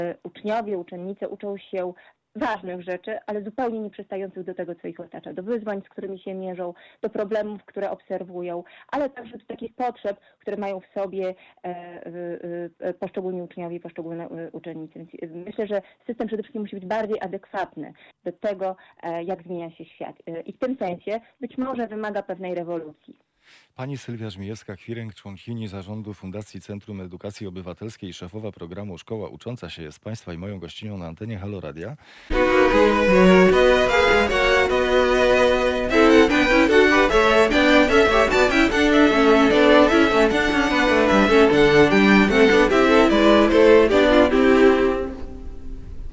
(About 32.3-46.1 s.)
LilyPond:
<<
  \new Staff \with { instrumentName = "violin" } { \time 4/4 \tempo 4 = 150 b'2 cis''4 dis''4 | f''4 fis''4 dis''2~ | dis''4 e''8 fis''8 g''4 fis''4 | e''4 g''4 e''4 a''8 g''8 |
fis''8 e''4. d''4 e''4 | fis''2 e''4 fis''4 | g''4 fis''4 e''4 d''4 | c''4 d''4 g'2 | }
  \new Staff \with { instrumentName = "violin" } { \time 4/4 fis'4 gis'8 b'4 ais'8 b'4~ | b'4 cis''4 b'2~ | b'4 a'4 b'4 a'8 b'8 | cis''4 d''4 e''8 cis''8 d''8 e''8 |
a'1~ | a'4 b'4. a'4. | g'4 a'4 g'8 a'8 b'4 | a'4 g'8 f'8 e'2 | }
  \new Staff \with { instrumentName = "viola" } { \time 4/4 dis'2 fis'2 | gis'4 fis'2.~ | fis'4 e'4 d'8 e'8 fis'8 g'8 | a'4 d'4 a'8 g'8 fis'8 e'8 |
d'4 cis'4 d'4 e'8 cis'8 | d'2~ d'8 cis'8 d'4~ | d'4 c'8 d'8 e'2~ | e'4 d'4 c'2 | }
  \new Staff \with { instrumentName = "cello" } { \time 4/4 b8 ais8 gis4 fis4 b4 | ais8 gis8 ais4 b2~ | b4 c'4 b8 cis'8 d'4 | a4 b4 cis'8 a8 b8 cis'8 |
d'4 a4 b4 cis'8 a8 | d'8 cis'8 b8 a8 g8 a8 d4 | g4 a8 b8 c'4 gis4 | a4 b4 c'2 | }
>>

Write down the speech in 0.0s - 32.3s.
uczniowie, uczennice uczą się ważnych rzeczy, ale zupełnie nie przystających do tego, co ich otacza, do wyzwań, z którymi się mierzą, do problemów, które obserwują, ale także do takich potrzeb, które mają w sobie e, e, poszczególni uczniowie i poszczególne e, uczennice. Myślę, że system przede wszystkim musi być bardziej adekwatny do tego, jak zmienia się świat. I w tym sensie być może wymaga pewnej rewolucji. Pani Sylwia Żmijewska-Kwiręg, członkini zarządu Fundacji Centrum Edukacji Obywatelskiej szefowa programu Szkoła Ucząca się jest Państwa i moją gościnią na antenie Haloradia.